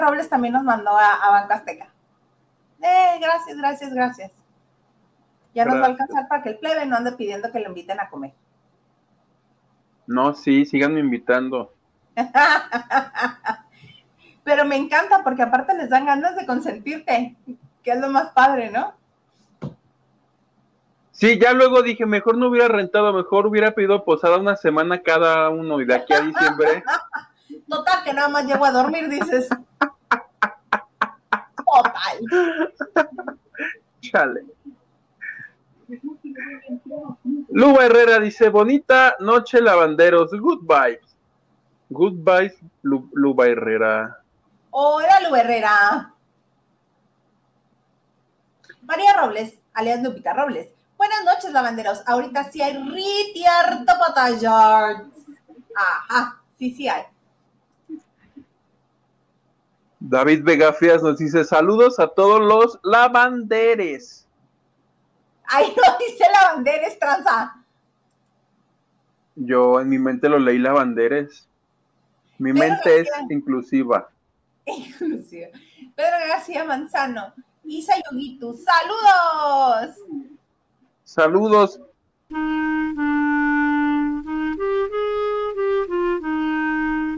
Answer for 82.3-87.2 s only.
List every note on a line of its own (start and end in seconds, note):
82.30 82.93 D#4
82.93 84.23 D4
84.23 84.55 D#4
84.56 84.89 G4
84.89 85.54 G#4
85.54 85.87 G4
85.87 86.20 F4
86.20 87.17 D#4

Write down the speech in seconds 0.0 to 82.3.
Robles también nos mandó a, a Banco Azteca. Eh, gracias, gracias, gracias. Ya nos va a alcanzar para que el plebe no ande pidiendo que lo inviten a comer. No, sí, síganme invitando. Pero me encanta porque aparte les dan ganas de consentirte, que es lo más padre, ¿no? Sí, ya luego dije, mejor no hubiera rentado, mejor hubiera pedido posada una semana cada uno y de aquí a diciembre. Total, que nada más llego a dormir, dices. Total. Chale. Luba Herrera dice, bonita noche lavanderos, good vibes. Good vibes, Luba Herrera. Hola, Luba Herrera. María Robles, alias Lupita Robles. Buenas noches, lavanderos. Ahorita sí hay ritiarto patallards. Ajá, sí, sí hay. David Vega Frías nos dice saludos a todos los lavanderes. Ay, no dice lavanderes, tranza. Yo en mi mente lo leí lavanderes. Mi mente es inclusiva. Inclusiva. Pedro García Manzano. Isa Yoguitu, saludos. Saludos,